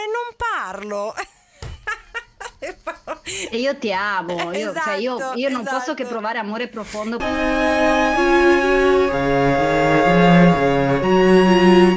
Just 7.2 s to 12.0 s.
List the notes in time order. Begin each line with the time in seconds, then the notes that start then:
7.20 C4 D#4 D#5 G#5
8.15 C#4 F4 C#5
8.62 F#4
9.08 C#3 G#4 F5
9.58 D#3
10.06 F3
10.55 C#3
11.01 F#3 F#4 A#5
11.46 F4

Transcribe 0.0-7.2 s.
non parlo. E io ti amo, io, cioè, io- Esatto, io non posso che esatto. provare amore profondo